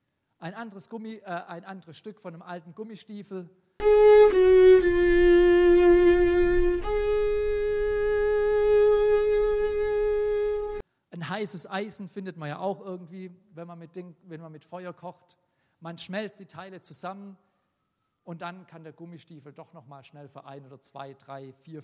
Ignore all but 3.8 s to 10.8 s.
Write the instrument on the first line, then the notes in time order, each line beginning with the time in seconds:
viola
3.80 G#4
4.31 F#4
4.80 F4
6.83 G#4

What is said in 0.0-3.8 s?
Ein anderes, Gummi, äh, ein anderes Stück von einem alten Gummistiefel,